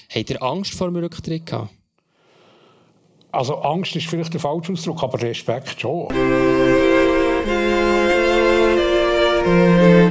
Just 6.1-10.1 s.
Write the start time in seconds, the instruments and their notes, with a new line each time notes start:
6.10 cello C3, viola E4, violin G4 C5
6.77 cello A#3
7.43 cello G#3, viola F4, violin C5 F5
8.13 cello A3
8.76 cello A#3, violin D5
9.12 violin A#4
9.43 cello F3, violin C5
9.77 viola D#4, violin A4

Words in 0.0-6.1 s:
Habt ihr Angst vor dem Rücktritt gehabt? Also Angst ist vielleicht der falsche Ausdruck, aber Respekt schon.